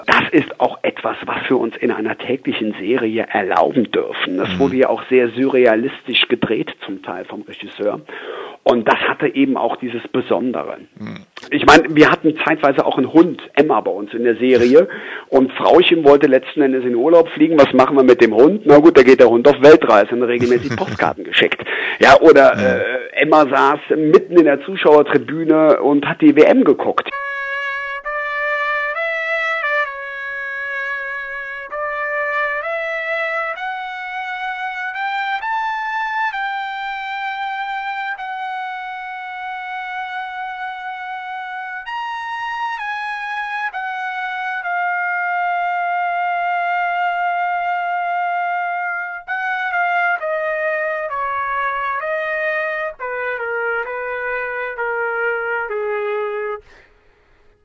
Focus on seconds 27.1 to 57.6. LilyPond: \new Staff \with { instrumentName = "trumpet" } { \time 4/4 \tempo 4 = 65 cis''4 d''4 e''8. d''16 cis''4~ | cis''4 d''4 e''4 fis''4~ | fis''8 g''8 a''4 g''2 | fis''1 |
ais''4 gis''4 fis''4 f''4~ | f''1 | fis''8 f''8 dis''4 cis''4 dis''4 | b'8 ais'8 b'4 ais'4 gis'4 | }